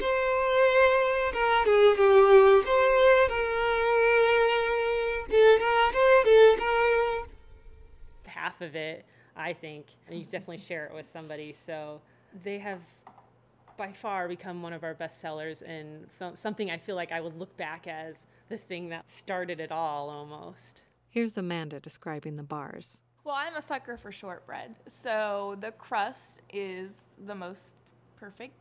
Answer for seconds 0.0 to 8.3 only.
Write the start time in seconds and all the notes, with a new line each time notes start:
0.00 C5
1.33 A#4
1.65 G#4
1.97 G4
2.65 C5
3.28 A#4
5.30 A4
5.59 A#4
5.93 C5
6.24 A4
6.58 A#4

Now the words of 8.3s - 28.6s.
half of it, I think, and you definitely share it with somebody. So they have by far become one of our best sellers and something I feel like I would look back as the thing that started it all almost. Here's Amanda describing the bars. Well, I'm a sucker for shortbread. So the crust is the most perfect,